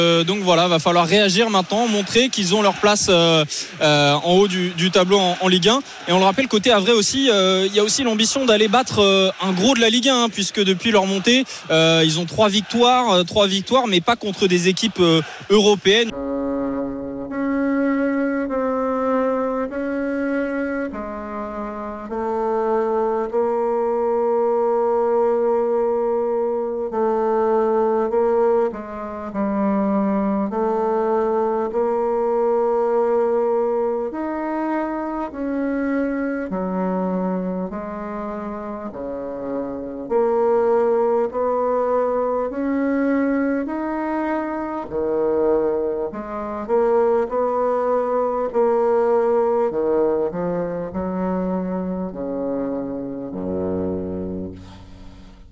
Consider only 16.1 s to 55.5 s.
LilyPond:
\new Staff \with { instrumentName = "bassoon" } { \time 4/4 \tempo 4 = 50 cis4 cis'4 c'4 cis'4 | gis4 a4 ais2~ | ais4 a4 ais8 gis8 g4 | a4 ais2 dis'4 |
cis'4 fis4 gis4 cis4 | ais4 b4 cis'4 dis'4 | dis4 gis8 ais8 b4 ais4 | dis8 f8 fis4 cis4 fis,4 | }